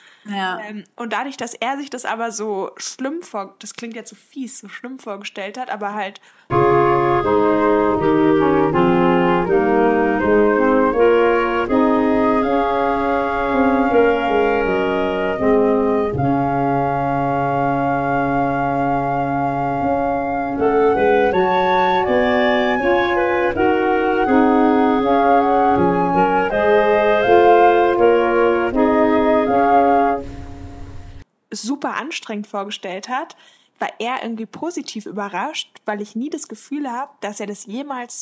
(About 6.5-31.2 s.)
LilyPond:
<<
  \new Staff \with { instrumentName = "flute" } { \time 4/4 \tempo 4 = 81 cis''4 c''4 ais'4 gis'4 | ais'4 c''4 cis''4 dis''4 | f''2. dis''4~ | dis''4 f''2.~ |
f''2. fis''4 | a''4 gis''2 fis''4~ | fis''4 f''8 fis''8 gis''4 dis''4 | f''4 cis''4 dis''4 f''4 | }
  \new Staff \with { instrumentName = "clarinet" } { \time 4/4 gis'2 g'4 f'4 | dis'2 ais'4 gis'4~ | gis'2 ais'2 | gis'1~ |
gis'2. a'8 b'8 | cis''4 d''4 cis''8 b'8 ais'4 | gis'2~ gis'8 ais'8 c''4~ | c''4 ais'4 gis'2 | }
  \new Staff \with { instrumentName = "saxophone" } { \time 4/4 f'4 dis'4. cis'8 c'4 | ais4 gis8 c'8 f'4 dis'4 | cis'1 | c'4 cis'2.~ |
cis'1 | fis'2 f'4 fis'4 | dis'4 cis'2 gis'4 | f'2 dis'4 cis'4 | }
  \new Staff \with { instrumentName = "tuba" } { \time 4/4 cis4 gis4 dis4 f4 | g4 gis4 ais4 c'4 | cis'4. c'8 ais8 gis8 fis4 | gis4 cis2.~ |
cis2 cis'4 a8 gis8 | fis4 b4 cis'4 dis'4 | c'4 cis'4 f8 fis8 gis4 | a4 ais4 c'4 cis'4 | }
>>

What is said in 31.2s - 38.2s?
super anstrengend vorgestellt hat, war er irgendwie positiv überrascht, weil ich nie das Gefühl habe, dass er das jemals